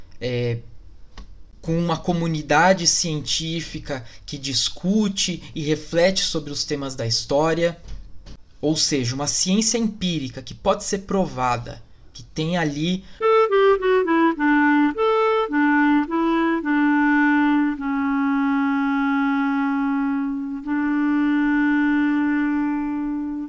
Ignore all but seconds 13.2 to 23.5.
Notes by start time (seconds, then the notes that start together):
13.21 A4
13.49 G4
13.78 F#4
14.04 E4
14.36 D4
14.94 A4
15.48 D4
16.07 E4
16.62 D4
17.77 C#4
20.63 D4